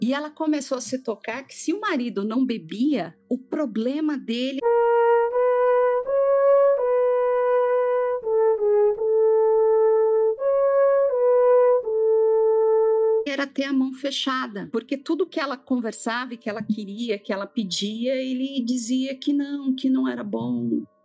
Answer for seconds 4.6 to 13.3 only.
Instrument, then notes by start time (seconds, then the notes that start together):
horn
4.61 A#4
5.31 B4
6.05 C#5
6.77 B4
8.22 A4
8.58 G#4
8.97 A4
10.38 C#5
11.09 B4
11.83 A4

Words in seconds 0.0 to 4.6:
E ela começou a se tocar que se o marido não bebia, o problema dele